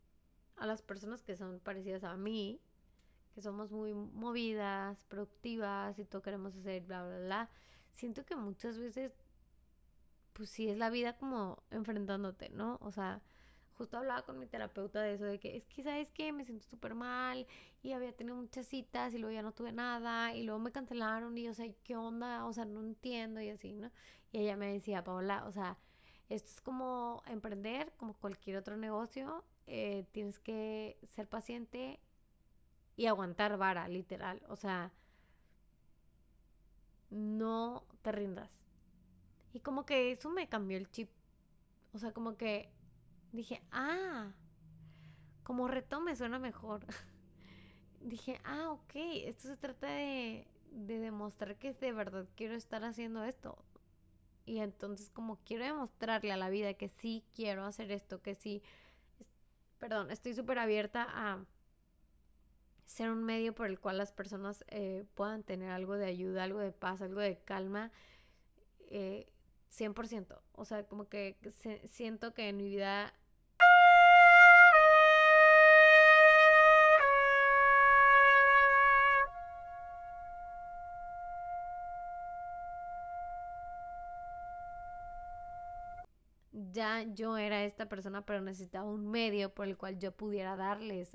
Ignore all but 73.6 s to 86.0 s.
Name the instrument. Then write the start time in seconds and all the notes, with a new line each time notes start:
trumpet
73.60 F5
74.72 D#5
76.99 C#5
79.25 F5